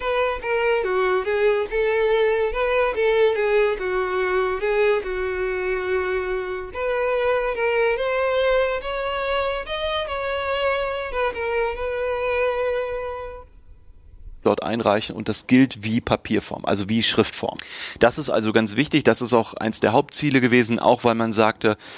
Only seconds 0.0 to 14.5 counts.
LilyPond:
\new Staff \with { instrumentName = "violin" } { \time 4/4 \tempo 4 = 143 b'4 ais'4 fis'4 gis'4 | a'2 b'4 a'4 | gis'4 fis'2 gis'4 | fis'1 |
b'2 ais'4 c''4~ | c''4 cis''2 dis''4 | cis''2~ cis''8 b'8 ais'4 | b'1 | }